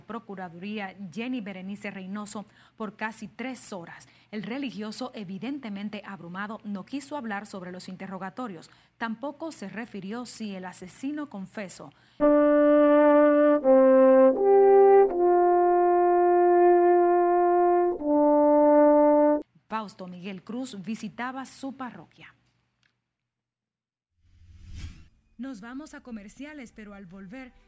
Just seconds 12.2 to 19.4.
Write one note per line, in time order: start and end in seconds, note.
12.20 13.62 D4
13.62 14.34 C4
14.36 15.08 G4
15.09 17.98 F4
17.99 19.42 D4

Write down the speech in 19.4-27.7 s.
Fausto Miguel Cruz, visitaba su parroquia. Nos vamos a comerciales, pero al volver,